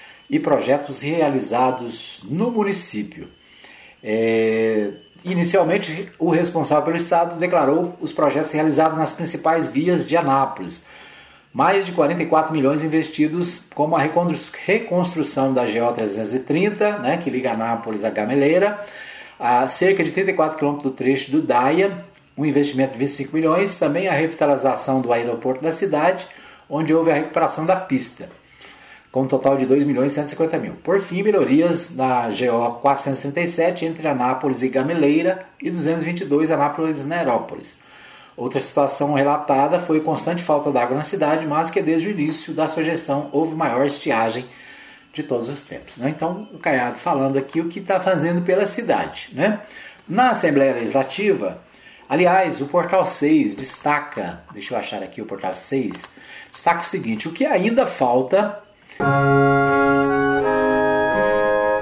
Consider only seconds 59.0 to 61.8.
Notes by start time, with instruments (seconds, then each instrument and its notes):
59.00 double bass C#3, trombone C#4, horn G#4, clarinet F5
59.69 double bass C#4
60.07 clarinet F#5
60.39 double bass C4, trombone D#4, clarinet G#5
61.11 double bass G#3, horn C5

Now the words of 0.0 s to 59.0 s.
e projetos realizados no município. É, Inicialmente, o responsável pelo Estado declarou os projetos realizados nas principais vias de Anápolis. Mais de 44 milhões investidos, como a reconstrução da GO 330, né, que liga Anápolis a Gameleira, a cerca de 34 quilômetros do trecho do Daia, um investimento de 25 milhões, também a revitalização do aeroporto da cidade, onde houve a recuperação da pista com um total de 2 milhões e 150 mil. Por fim, melhorias na GO 437 entre Anápolis e Gameleira e 222 Anápolis e Nerópolis. Outra situação relatada foi constante falta d'água na cidade, mas que desde o início da sua gestão houve maior estiagem de todos os tempos. Né? Então, o Caiado falando aqui o que está fazendo pela cidade. Né? Na Assembleia Legislativa, aliás, o Portal 6 destaca, deixa eu achar aqui o Portal 6, destaca o seguinte, o que ainda falta